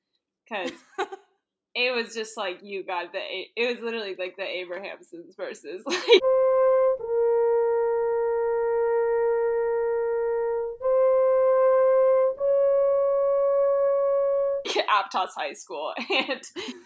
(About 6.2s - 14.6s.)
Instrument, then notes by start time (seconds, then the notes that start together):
horn
6.20 C5
6.99 A#4
10.80 C5
12.37 C#5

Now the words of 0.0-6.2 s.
because it was just like you got the, it was literally like the Abrahamsons versus like